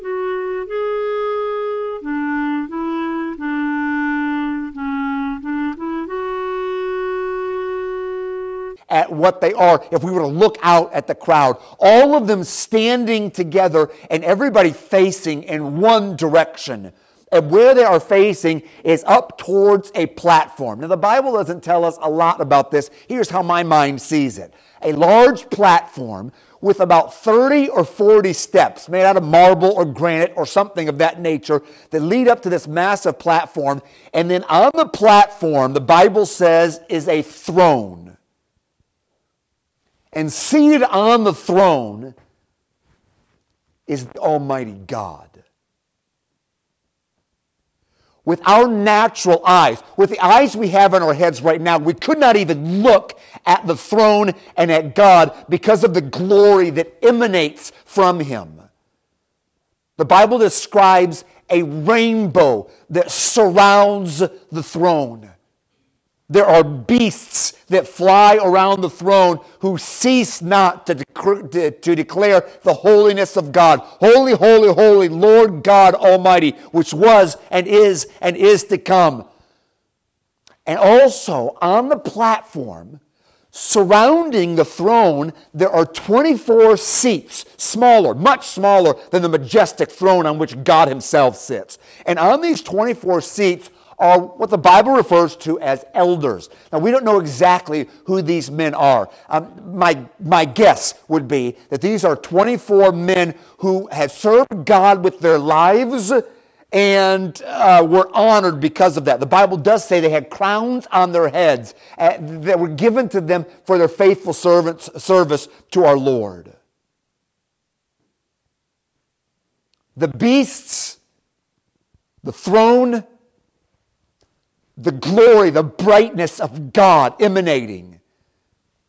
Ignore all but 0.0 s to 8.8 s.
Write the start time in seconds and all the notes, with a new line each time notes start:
0.00 F#4
0.66 G#4
2.01 D4
2.68 E4
3.37 D4
4.73 C#4
5.41 D4
5.76 E4
6.06 F#4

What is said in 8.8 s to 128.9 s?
at what they are if we were to look out at the crowd. All of them standing together and everybody facing in one direction and where they are facing is up towards a platform. Now, the Bible doesn't tell us a lot about this. Here's how my mind sees it a large platform with about 30 or 40 steps made out of marble or granite or something of that nature that lead up to this massive platform. And then on the platform, the Bible says, is a throne. And seated on the throne is Almighty God with our natural eyes, with the eyes we have in our heads right now, we could not even look at the throne and at God because of the glory that emanates from Him. The Bible describes a rainbow that surrounds the throne. There are beasts that fly around the throne who cease not to, dec- to, to, declare the holiness of God. Holy, holy, holy, Lord God Almighty, which was and is and is to come. And also on the platform, surrounding the throne, there are 24 seats, smaller, much smaller than the majestic throne on which God Himself sits. And on these 24 seats, are what the Bible refers to as elders. Now, we don't know exactly who these men are. Um, my, my guess would be that these are 24 men who have served God with their lives and uh, were honored because of that. The Bible does say they had crowns on their heads uh, that were given to them for their faithful servants, service to our Lord. The beasts, the throne, the glory, the brightness of God emanating.